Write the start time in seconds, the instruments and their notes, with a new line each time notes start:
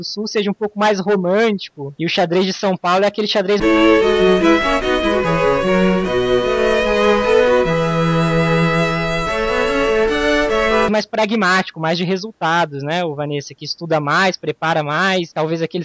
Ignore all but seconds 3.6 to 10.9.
3.60 cello A3, viola E4, violin A4 C#5
4.01 cello G#3, viola F#4, violin D#5
4.20 cello F#3
4.40 cello G#3, viola E4, violin B4 E5
4.61 cello A#3, viola C#4, violin C#5
4.80 cello B3, viola D#4, violin F#4 D#5
5.02 cello G#3, viola E4, violin B4
5.12 viola F#4
5.23 cello E3, viola G#4, violin C#5
5.44 cello C#3
5.60 cello F#3, viola F#4, violin A#4
6.03 cello B2, violin B4 D#5
6.44 cello A3
6.84 cello G#3, viola G#4
7.24 cello B3, viola A4
7.47 viola F#4
7.64 cello E3, viola G#4, violin E5
9.27 cello A3, viola A4, violin C#5
9.48 cello B3
9.68 cello C#4
9.87 cello A3
10.08 cello D4, violin D5 F#5
10.48 cello A3, violin C#5 E5
10.69 viola G4, violin B4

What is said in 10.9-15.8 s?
mais pragmático, mais de resultados, né, o Vanessa, que estuda mais, prepara mais, talvez aquele